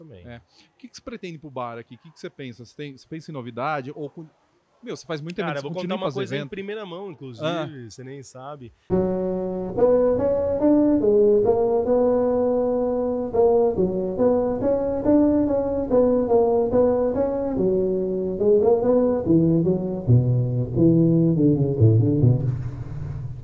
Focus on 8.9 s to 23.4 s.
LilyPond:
\new Staff \with { instrumentName = "tuba" } { \time 4/4 \tempo 4 = 142 fis2 b4 cis'4 | d'4 gis4 ais4 b4~ | b2~ b8 ais4 fis8~ | fis8 b4 cis'4 d'4 cis'8~ |
cis'8 b4 ais4 b4 cis'8~ | cis'8 fis2 gis8 ais8 b8~ | b8 e4 fis4 b,4. | e4. d8 cis8 a,8 d8 b,8 | }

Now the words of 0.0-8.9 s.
também. É. O que, que você pretende pro bar aqui? O que, que você pensa? Você, tem, você pensa em novidade? Ou. Meu, você faz muito Cara, evento, vou contar uma a coisa em evento? primeira mão, inclusive, Ah. você nem sabe.